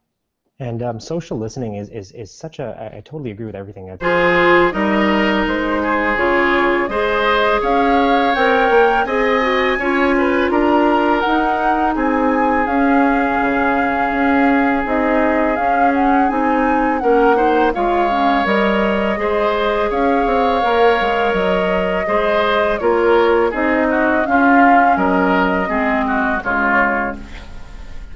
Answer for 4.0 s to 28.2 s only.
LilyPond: <<
  \new Staff \with { instrumentName = "flute" } { \time 4/4 \tempo 4 = 83 c''4 dis''4 c''4 cis''4 | dis''4 f''4 g''4 gis''4~ | gis''4 ais''4 fis''4 gis''4 | f''2. dis''4 |
f''8 fis''8 gis''4 fis''4 f''4 | dis''2 f''2 | dis''2 cis''4 dis''4 | f''4 dis''2 cis''4 | }
  \new Staff \with { instrumentName = "oboe" } { \time 4/4 gis'4 ais'4. gis'4. | c''4 cis''2 dis''4 | cis''8 b'8 ais'2 gis'4~ | gis'1~ |
gis'2 ais'8 c''8 cis''4~ | cis''4 c''4 cis''2~ | cis''4 c''4 ais'4 gis'8 fis'8 | f'4 ais'4 gis'8 fis'8 f'4 | }
  \new Staff \with { instrumentName = "clarinet" } { \time 4/4 f'4 dis'2 f'4 | gis'2 ais'4 gis'8 fis'8 | f'2 dis'2 | cis'2. dis'4 |
cis'4 dis'4 cis'8 dis'8 f'8 cis'8 | ais'4 gis'2 ais'4~ | ais'4 gis'4 f'4 dis'4 | cis'2 c'4 gis4 | }
  \new Staff \with { instrumentName = "bassoon" } { \time 4/4 f4 g4 gis4 cis4 | gis4 cis'4 c'8 ais8 c'4 | cis'4 d'4 dis'4 c'4 | cis'4 cis4 cis'4 c'4 |
cis'4 c'4 ais4 gis4 | g4 gis4 cis'8 c'8 ais8 gis8 | fis4 gis4 ais4 c'4 | cis'4 fis4 gis4 cis4 | }
>>